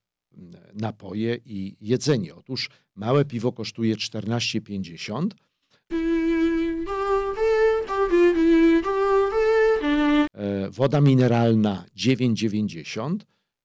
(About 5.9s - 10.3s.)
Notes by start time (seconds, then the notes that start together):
5.91 E4
6.86 G4
7.36 A4
7.88 G4
8.10 F4
8.34 E4
8.83 G4
9.31 A4
9.80 D4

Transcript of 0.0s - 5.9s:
napoje i jedzenie. Otóż małe piwo kosztuje 14,50, e,